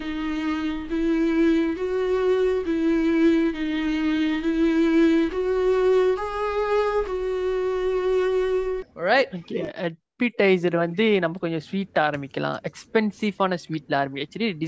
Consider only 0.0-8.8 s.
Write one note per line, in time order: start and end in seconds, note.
0.00 0.88 D#4
0.90 1.76 E4
1.76 2.64 F#4
2.65 3.53 E4
3.53 4.42 D#4
4.42 5.30 E4
5.31 6.16 F#4
6.16 7.05 G#4
7.06 8.82 F#4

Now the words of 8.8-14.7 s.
Alright. Appetizer வந்து நம்ம கொஞ்சம் ஸ்வீட் ஆரம்பிக்கலாம். எக்ஸ்பென்சிவான ஸ்வீட்ல ஆரம்பி ஆக்சுவலி